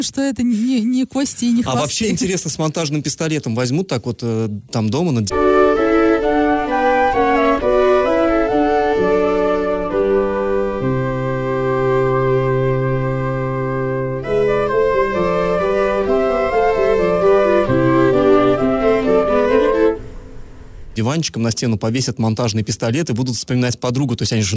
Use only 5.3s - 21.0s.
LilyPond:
<<
  \new Staff \with { instrumentName = "flute" } { \time 4/4 \tempo 4 = 131 d''4 e''4 fis''4 g''4 | fis''8 e''8 d''4 e''4 fis''4 | d''2 b'2 | c''1~ |
c''2.~ c''8 e''8 | d''8 c''4 d''2 e''8~ | e''8 f''8 e''8 d''4. c''4 | d''4 e''4 d''4 c''4 | }
  \new Staff \with { instrumentName = "viola" } { \time 4/4 a'2. b'4 | cis''4 b'4. a'4.~ | a'2 g'2~ | g'1~ |
g'2.~ g'8 b'8~ | b'8 c''2 b'4 c''8~ | c''2 b'4 g'4~ | g'4. c''8 a'8 b'4 a'8 | }
  \new Staff \with { instrumentName = "viola" } { \time 4/4 fis'4 e'4 d'2 | cis'4 fis'4 e'4 d'4~ | d'1 | e'1~ |
e'1~ | e'4. a'4 g'4.~ | g'8 a'4. g'8 f'8 e'4 | d'4 c'4. b8 c'16 d'16 e'8 | }
  \new Staff \with { instrumentName = "tuba" } { \time 4/4 d'4 cis'4 d'4 b4 | ais4 b4 cis'4 d'4 | fis2 g2 | c1~ |
c2.~ c8 gis8~ | gis8 a8 g8 f4 g4 c'8 | b8 a8 g8 f8 g4 c4 | b4 c'8 a8 fis8 gis8 a4 | }
>>